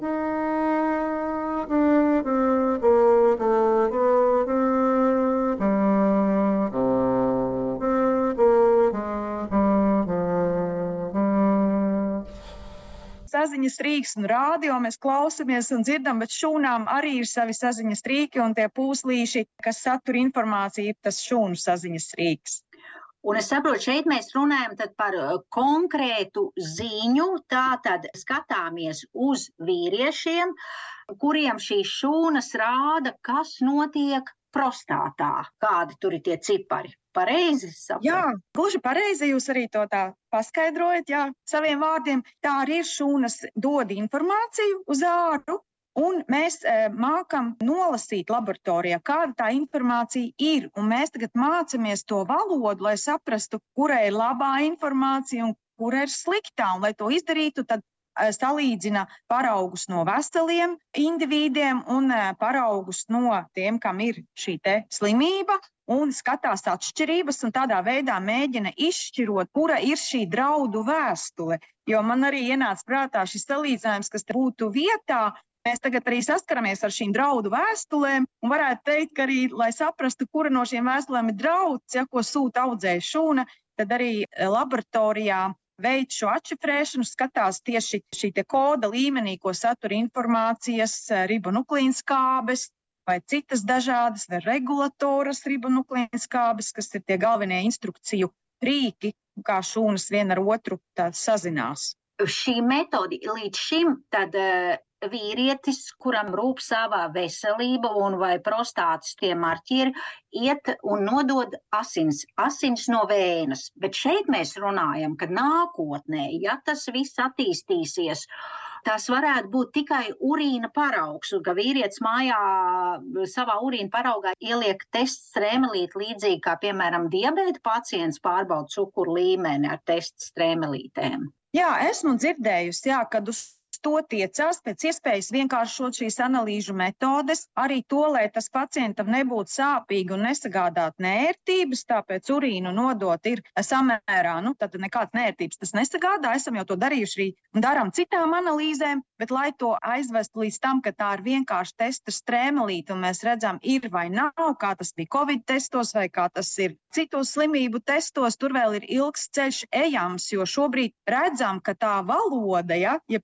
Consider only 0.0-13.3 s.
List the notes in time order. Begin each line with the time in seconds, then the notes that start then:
0.00 D#4
1.68 D4
2.23 C4
2.81 A#3
3.38 A3
3.90 B3
4.45 C4
5.59 G3
6.71 C3
7.79 C4
8.36 A#3
8.91 G#3
9.50 G3
10.05 F3
11.12 G3